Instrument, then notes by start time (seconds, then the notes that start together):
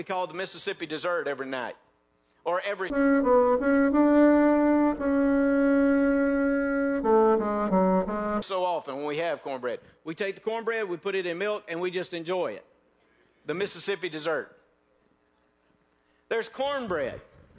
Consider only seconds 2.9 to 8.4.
bassoon
2.90 C#4
3.22 B3
3.60 C#4
3.91 D4
4.98 C#4
7.03 A3
7.38 G#3
7.70 F#3
8.06 G#3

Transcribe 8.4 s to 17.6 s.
so often when we have cornbread. We take the cornbread, we put it in milk, and we just enjoy it. The Mississippi dessert. There's cornbread.